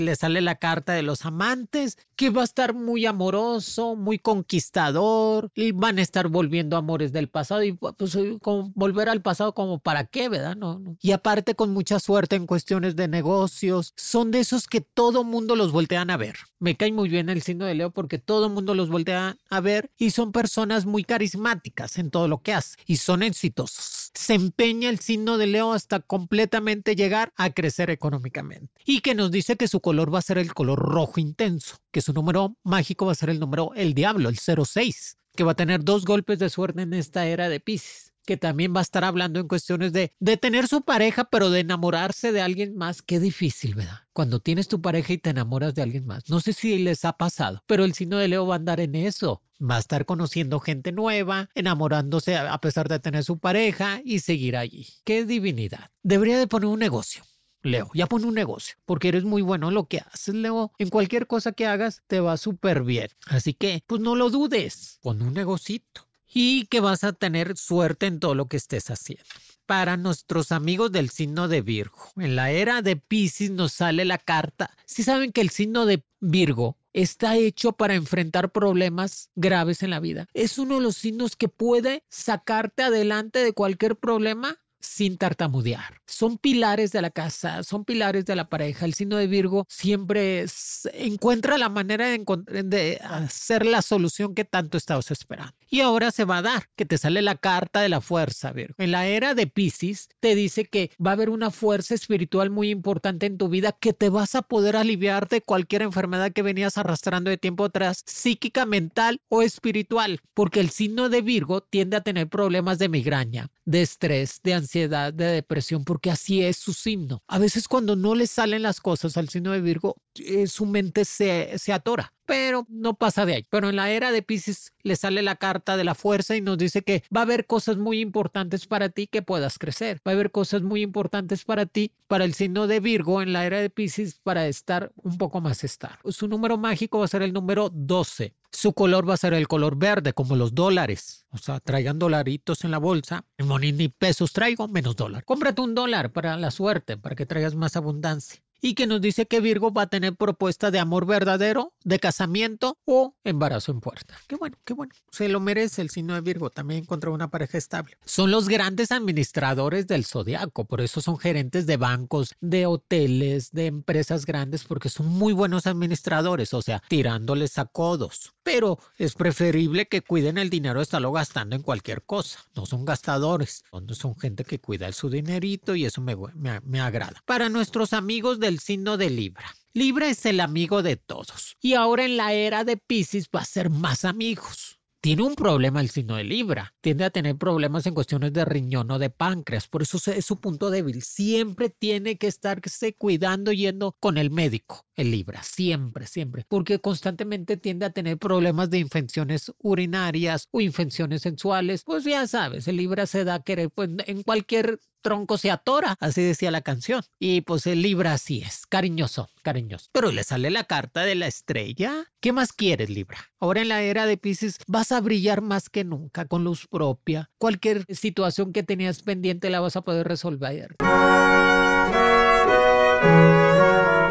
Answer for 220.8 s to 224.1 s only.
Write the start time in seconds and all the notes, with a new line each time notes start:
220.80 F#3 C#4 A#4 F#5
221.90 A#3 F#4 C#5 E5
222.47 B3 B4 D#5
223.00 E3 G#4 C#5
223.56 F#3 F#4 A#4
223.84 E4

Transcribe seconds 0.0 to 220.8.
Le sale la carta de los amantes, que va a estar muy amoroso, muy conquistador, y van a estar volviendo amores del pasado y pues como volver al pasado como para qué, ¿verdad? No, no. Y aparte con mucha suerte en cuestiones de negocios, son de esos que todo mundo los voltean a ver. Me cae muy bien el signo de Leo porque todo mundo los voltea a ver y son personas muy carismáticas en todo lo que hacen y son exitosos. Se empeña el signo de Leo hasta completamente llegar a crecer económicamente. Y que nos dice que su color va a ser el color rojo intenso, que su número mágico va a ser el número el diablo, el 06, que va a tener dos golpes de suerte en esta era de Pisces que también va a estar hablando en cuestiones de, de tener su pareja, pero de enamorarse de alguien más. Qué difícil, ¿verdad? Cuando tienes tu pareja y te enamoras de alguien más. No sé si les ha pasado, pero el signo de Leo va a andar en eso. Va a estar conociendo gente nueva, enamorándose a pesar de tener su pareja y seguir allí. Qué divinidad. Debería de poner un negocio. Leo, ya pon un negocio, porque eres muy bueno en lo que haces, Leo. En cualquier cosa que hagas te va súper bien. Así que, pues no lo dudes, pon un negocito y que vas a tener suerte en todo lo que estés haciendo. Para nuestros amigos del signo de Virgo, en la era de Pisces nos sale la carta. Si saben que el signo de Virgo está hecho para enfrentar problemas graves en la vida. Es uno de los signos que puede sacarte adelante de cualquier problema sin tartamudear. Son pilares de la casa, son pilares de la pareja. El signo de Virgo siempre encuentra la manera de, de, hacer la solución que tanto estabas esperando. Y ahora se va a dar, que te sale la carta de la fuerza, Virgo. En la era de Pisces te dice que va a haber una fuerza espiritual muy importante en tu vida que te vas a poder aliviar de cualquier enfermedad que venías arrastrando de tiempo atrás, psíquica, mental o espiritual, porque el signo de Virgo tiende a tener problemas de migraña, de estrés, de ansiedad, de depresión, porque así es su signo. A veces cuando no le salen las cosas al signo de Virgo, eh, su mente se, se atora pero no pasa de ahí. Pero en la era de Pisces le sale la carta de la fuerza y nos dice que va a haber cosas muy importantes para ti que puedas crecer. Va a haber cosas muy importantes para ti, para el signo de Virgo en la era de Pisces, para estar un poco más estable. Su número mágico va a ser el número 12. Su color va a ser el color verde, como los dólares. O sea, traigan dolaritos en la bolsa. En y pesos traigo menos dólar. Cómprate un dólar para la suerte, para que traigas más abundancia y que nos dice que Virgo va a tener propuesta de amor verdadero, de casamiento o embarazo en puerta. Qué bueno, qué bueno. Se lo merece el signo de Virgo. También encontró una pareja estable. Son los grandes administradores del zodiaco, por eso son gerentes de bancos, de hoteles, de empresas grandes, porque son muy buenos administradores, o sea, tirándoles a codos. Pero es preferible que cuiden el dinero de estarlo gastando en cualquier cosa. No son gastadores, son gente que cuida su dinerito y eso me, me, me agrada. Para nuestros amigos del el signo de Libra. Libra es el amigo de todos y ahora en la era de Pisces va a ser más amigos tiene un problema el signo de Libra. Tiende a tener problemas en cuestiones de riñón o de páncreas. Por eso es su punto débil. Siempre tiene que estarse cuidando yendo con el médico, el Libra. Siempre, siempre. Porque constantemente tiende a tener problemas de infecciones urinarias o infecciones sensuales. Pues ya sabes, el Libra se da a querer pues, en cualquier tronco se atora, así decía la canción. Y pues el Libra así es, cariñoso, cariñoso. Pero le sale la carta de la estrella. ¿Qué más quieres, Libra? Ahora en la era de Pisces vas a brillar más que nunca con luz propia. Cualquier situación que tenías pendiente la vas a poder resolver.